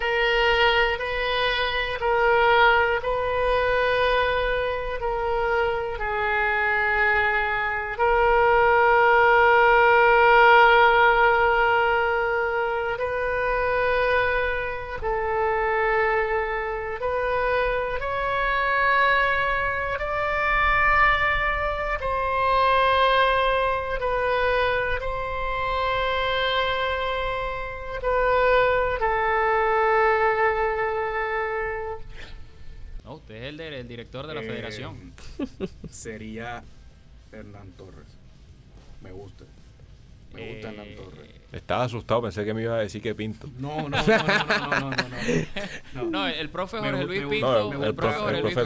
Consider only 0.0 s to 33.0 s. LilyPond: \new Staff \with { instrumentName = "oboe" } { \time 4/4 \tempo 4 = 60 ais'4 b'4 ais'4 b'4~ | b'4 ais'4 gis'2 | ais'1~ | ais'4 b'2 a'4~ |
a'4 b'4 cis''2 | d''2 c''2 | b'4 c''2. | b'4 a'2. | }